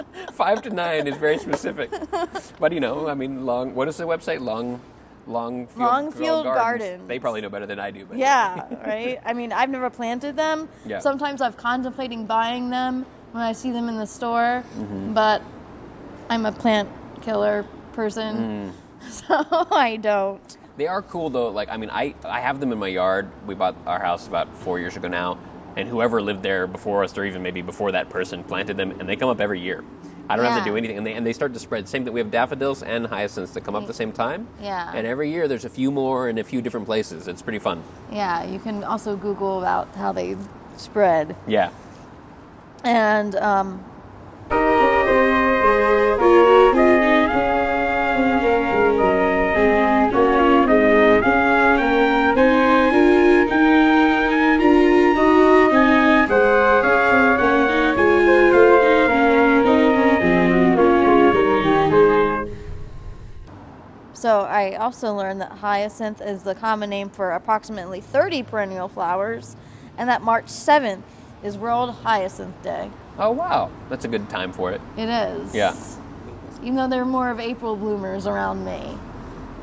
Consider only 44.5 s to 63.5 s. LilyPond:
<<
  \new Staff \with { instrumentName = "trumpet" } { \time 4/4 \tempo 4 = 107 dis''2. cis''4 | dis''4 f''2. | dis''2 cis''4 dis''4 | f''4 g''4 gis''2 |
g''4. gis''8 ais''2 | gis''4 fis''4 f''4 fis''4 | gis''4 f''2 dis''4~ | dis''4 cis''2 c''4 | }
  \new Staff \with { instrumentName = "flute" } { \time 4/4 ais'4 c''2 ais'4 | gis'2. ais'4~ | ais'4 gis'4 fis'8 f'8 dis'4 | gis'4 ais'4 c''4 ais'4~ |
ais'2. dis''4~ | dis''4 c''4 cis''2~ | cis''8 c''4. ais'2 | gis'8 fis'8 f'4 ais'8 g'8 gis'4 | }
  \new Staff \with { instrumentName = "viola" } { \time 4/4 g'2 gis'4 f'8 fis'8 | f'8 dis'8 cis'2.~ | cis'4 c'4 cis'4 gis4 | cis'2 dis'4 f'4 |
dis'2 f'4 fis'4 | dis'4 gis'2 cis'8 dis'8 | f'4. dis'8 cis'4 dis'8 cis'8 | c'4 cis'4 dis'2 | }
  \new Staff \with { instrumentName = "tuba" } { \time 4/4 dis'8 cis'8 c'4 gis4 ais4 | c'4 cis'4. c'8 ais8 gis8 | fis4 gis4 ais4 c'4 | cis'4 ais4 c'4 d'4 |
dis'2 d'4 dis'4 | c'4 gis4 cis'8 c'8 ais4 | gis4 a4 ais4 c'4 | f4 ais8 gis8 g8 dis8 gis4 | }
>>